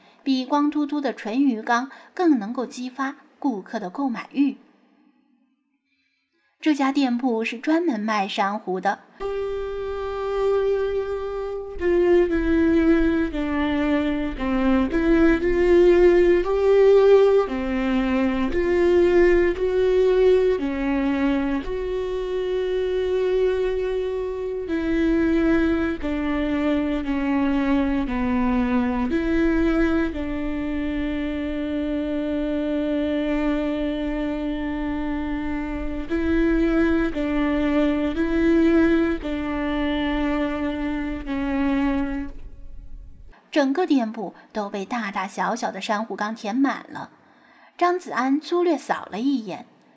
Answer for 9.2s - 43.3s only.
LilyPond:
\new Staff \with { instrumentName = "viola" } { \time 4/4 \tempo 4 = 58 g'2~ g'8 f'8 e'4 | d'4 c'8 e'8 f'4 g'4 | c'4 f'4 fis'4 cis'4 | fis'2. e'4~ |
e'16 d'4 cis'4 b4 e'8.~ | e'16 d'2.~ d'8.~ | d'2 e'4 d'4 | e'4 d'2 cis'4 | }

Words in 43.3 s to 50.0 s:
整个店铺都被大大小小的珊瑚缸填满了。张子安粗略扫了一眼。